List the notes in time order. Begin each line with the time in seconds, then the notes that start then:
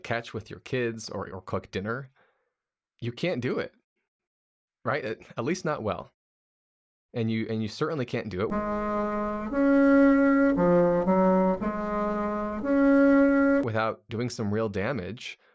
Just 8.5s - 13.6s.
8.50 G#3
9.50 C#4
10.56 F3
11.05 F#3
11.60 G#3
12.62 C#4